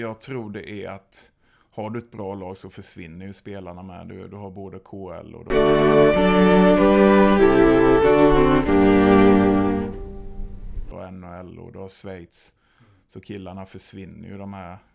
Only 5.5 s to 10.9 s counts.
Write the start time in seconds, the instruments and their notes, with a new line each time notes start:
5.50 cello D3, viola A3, violin F#4 D5
6.14 cello F#3, viola D4, violin A4
6.77 cello G3, violin G4 B4
7.38 cello C3, viola E4, violin A4
8.03 cello D3, viola D4, violin F#4
8.34 viola C4
8.63 cello G2, viola A#3, violin D4 G4